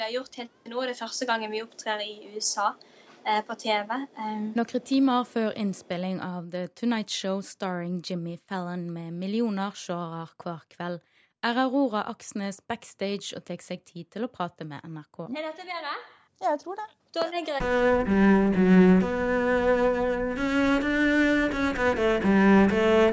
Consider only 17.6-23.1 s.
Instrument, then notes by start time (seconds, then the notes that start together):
cello
17.60 B3
18.06 G3
18.55 F#3
19.01 B3
20.37 C#4
20.81 D4
21.52 C#4
21.76 B3
21.97 A3
22.23 G3
22.70 A3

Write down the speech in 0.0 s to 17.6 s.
vi har gjort. Helt nå. av det første gangen vi opptrer i USA eh, på TV. Um, Noen timer før innspilling av The Tonight Show starring Jimmy Fallon med millioner seere hver kveld, er Aurora Aksnes backstage og tar seg tid til å prate med NRK. Er dette bedre? Ja, jeg tror det. Da legger